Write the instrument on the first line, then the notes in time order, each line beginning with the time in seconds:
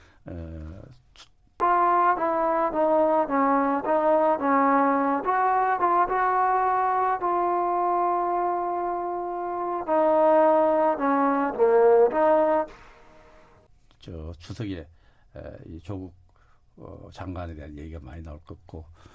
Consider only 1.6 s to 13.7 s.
trombone
1.60 F4
2.16 E4
2.72 D#4
3.27 C#4
3.85 D#4
4.39 C#4
5.24 F#4
5.79 F4
6.08 F#4
7.20 F4
9.86 D#4
10.97 C#4
11.54 A#3
12.11 D#4